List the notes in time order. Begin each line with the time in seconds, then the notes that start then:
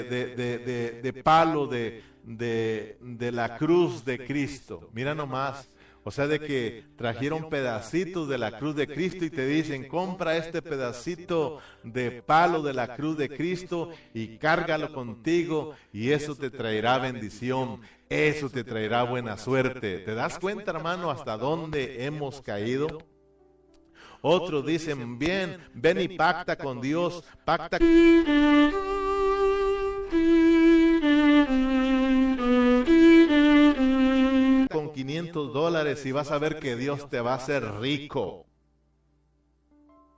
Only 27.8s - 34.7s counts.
27.80 E4
28.26 D4
28.71 G4
30.12 E4
31.01 D4
31.46 C4
32.37 B3
32.87 E4
33.28 D4
33.75 C4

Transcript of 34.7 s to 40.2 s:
con 500 dólares y vas a ver que Dios te va a hacer rico.